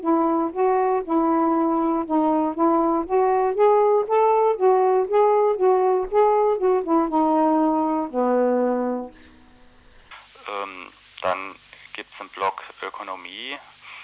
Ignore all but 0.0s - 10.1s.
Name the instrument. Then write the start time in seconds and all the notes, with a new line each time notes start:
saxophone
0.00 E4
0.52 F#4
1.04 E4
2.06 D#4
2.54 E4
3.05 F#4
3.54 G#4
4.07 A4
4.56 F#4
5.08 G#4
5.56 F#4
6.11 G#4
6.58 F#4
6.83 E4
7.08 D#4
8.10 B3